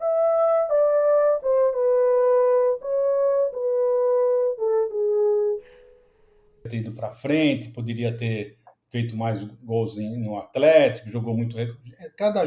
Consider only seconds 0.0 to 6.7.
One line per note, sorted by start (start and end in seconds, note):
0.00 0.69 E5
0.69 1.40 D5
1.42 1.73 C5
1.73 2.79 B4
2.81 3.52 C#5
3.53 4.58 B4
4.58 4.90 A4
4.90 5.61 G#4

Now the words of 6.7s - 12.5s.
ter ido para frente, poderia ter feito mais gols no Atlético, jogou muito. Cada